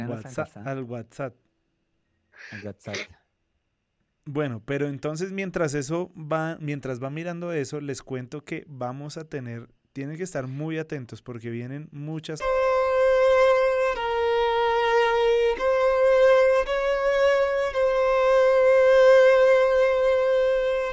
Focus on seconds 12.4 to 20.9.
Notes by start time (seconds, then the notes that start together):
12.40 C5
13.95 A#4
15.58 C5
16.66 C#5
17.73 C5